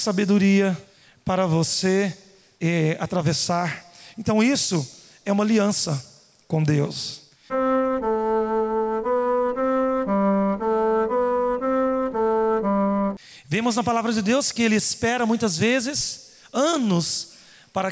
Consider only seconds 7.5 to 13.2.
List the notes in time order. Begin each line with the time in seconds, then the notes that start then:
7.50 C4
8.00 A3
9.02 B3
9.55 C4
10.05 G3
10.59 A3
11.08 B3
11.59 C4
12.12 A3
12.61 G3